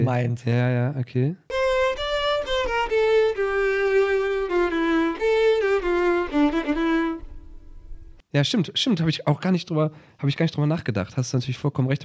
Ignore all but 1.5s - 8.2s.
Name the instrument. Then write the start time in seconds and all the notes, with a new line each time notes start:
violin
1.50 C5
1.97 D5
2.46 C5
2.66 A#4
2.89 A4
3.35 G4
4.49 F4
4.70 E4
5.19 A4
5.61 G4
5.82 F4
6.31 D4
6.52 E4
6.65 D4
6.75 E4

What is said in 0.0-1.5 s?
gemeint. Ja, ja, okay.